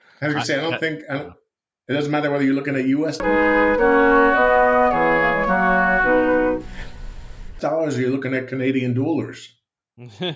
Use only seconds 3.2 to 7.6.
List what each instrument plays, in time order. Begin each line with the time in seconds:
3.20 clarinet D#4, oboe G#4, flute B4
3.26 bassoon G#3
3.76 bassoon A#3, clarinet C#4, oboe F#4, flute C#5
4.34 bassoon B3, clarinet B3, flute D#5
4.90 bassoon E3, oboe G#4, flute C#5
5.19 clarinet A#3
5.32 clarinet G#3
5.45 bassoon F#3, clarinet A#3, oboe F#4
6.02 bassoon B2, clarinet D#4, flute B4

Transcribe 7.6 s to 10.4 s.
dollars or you're looking at Canadian dollars.